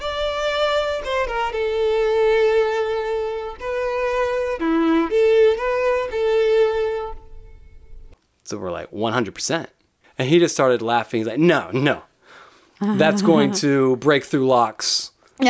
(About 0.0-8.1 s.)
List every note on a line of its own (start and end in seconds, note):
0.00 1.02 D5
1.04 1.27 C5
1.27 1.52 A#4
1.52 3.55 A4
3.60 4.59 B4
4.59 5.10 E4
5.10 5.57 A4
5.57 6.08 B4
6.11 7.12 A4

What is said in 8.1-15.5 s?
so we're like 100%. And he just started laughing. He's like, no, no, that's going to break through locks.